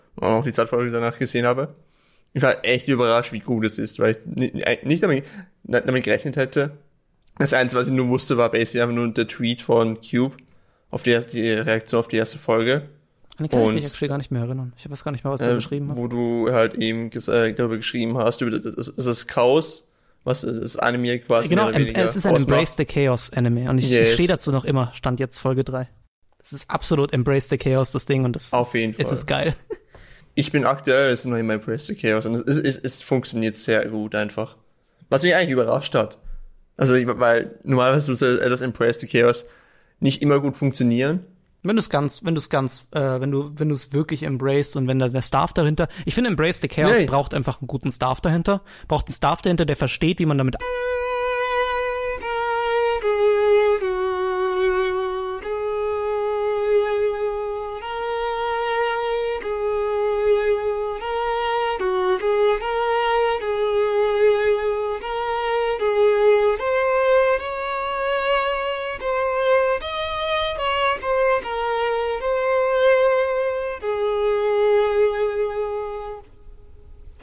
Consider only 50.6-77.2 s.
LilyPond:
\new Staff \with { instrumentName = "violin" } { \time 4/4 \tempo 4 = 75 b'2 ais'4 gis'4 | fis'2 gis'2~ | gis'4 ais'2 gis'4~ | gis'4 ais'4 fis'8 gis'8 ais'4 |
gis'2 ais'4 gis'4 | c''4 cis''2 c''4 | dis''4 cis''8 c''8 ais'4 c''4~ | c''4 gis'2. | }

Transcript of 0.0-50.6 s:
und auch die zweite Folge danach gesehen habe, ich war echt überrascht, wie gut es ist, weil ich nicht, nicht damit, damit gerechnet hätte. Das Einzige, was ich nur wusste, war basically einfach nur der Tweet von Cube auf die, erste, die Reaktion auf die erste Folge. an die kann ich Und- mich gar nicht mehr erinnern. Ich weiß gar nicht mehr, was der äh, geschrieben hat. wo du halt eben äh, darüber geschrieben hast, über das, das, das Chaos, was das Anime quasi Genau, es ist ein ausmacht. Embrace the Chaos Anime und ich, Yes. ich stehe dazu noch immer, stand jetzt Folge 3. Das ist absolut Embrace the Chaos, das Ding, und das Auf ist, jeden es Fall. ist geil. Ich bin aktuell ist noch in meinem Press the Chaos und es, es, es, es funktioniert sehr gut einfach. Was mich eigentlich überrascht hat. Also, ich, weil normalerweise tut etwas im Press the Chaos nicht immer gut funktionieren. Wenn du es ganz, wenn du es ganz, äh, wenn du, wenn du es wirklich embraced und wenn da der Staff dahinter, ich finde Embrace the Chaos Nee. braucht einfach einen guten Staff dahinter, braucht einen Staff dahinter, der versteht, wie man damit